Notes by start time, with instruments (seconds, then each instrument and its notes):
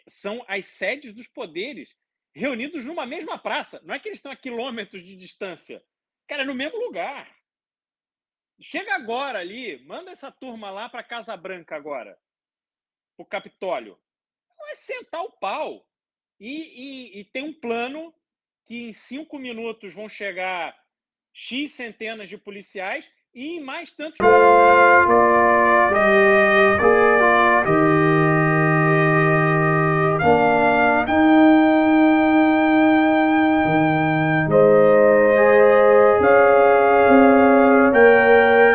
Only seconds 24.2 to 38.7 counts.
24.20 tuba A3, trombone F4, horn C5, trumpet F5
25.06 tuba A#3, horn A#4, trumpet D5
25.89 tuba G3, trombone G4, trumpet D#5
26.78 tuba A#3, trombone G#4, trumpet D5
27.20 trombone F4
27.64 tuba D#3, trombone G4, trumpet D#5
30.18 tuba A#3, trombone D4, trumpet F5
31.06 trombone D#4, tuba D#4, trumpet G5
33.64 tuba D#3
34.47 tuba G#3, horn C5, trumpet D#5
35.35 trombone G#4
36.19 tuba C#4, horn C#5, trumpet F5
37.08 tuba C4
37.92 tuba A#3, trombone A#4, trumpet G5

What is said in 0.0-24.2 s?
são as sedes dos poderes reunidos numa mesma praça. Não é que eles estão a quilômetros de distância. Cara, é no mesmo lugar. Chega agora ali, manda essa turma lá para Casa Branca agora, o Capitólio. Vai sentar o pau. E, e, e, tem um plano que em cinco minutos vão chegar X centenas de policiais e em mais tantos